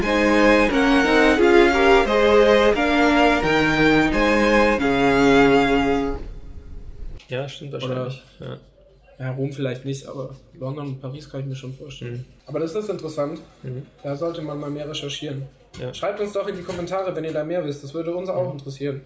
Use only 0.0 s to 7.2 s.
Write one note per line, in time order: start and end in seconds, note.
0.00 0.68 G#3
0.00 0.70 D#4
0.00 0.69 C5
0.00 0.69 G#5
0.69 1.05 A#3
0.69 1.04 C#4
0.69 1.36 A#4
0.69 1.41 F#5
1.04 1.38 C4
1.04 1.38 D#4
1.36 2.04 C#4
1.36 1.72 F4
1.36 1.70 G#4
1.36 2.06 F5
1.72 2.06 G4
1.72 2.05 A#4
2.04 2.73 G#3
2.04 2.75 G#4
2.04 2.73 C5
2.04 2.74 D#5
2.73 3.42 A#3
2.73 3.43 D4
2.73 4.10 A#4
2.73 3.42 F5
3.42 4.11 D#3
3.42 4.78 D#4
3.42 4.10 G5
4.12 4.77 G#3
4.12 4.80 C5
4.12 4.79 G#5
4.77 6.13 C#3
4.77 6.14 C#4
4.77 6.18 G#4
4.77 6.15 F5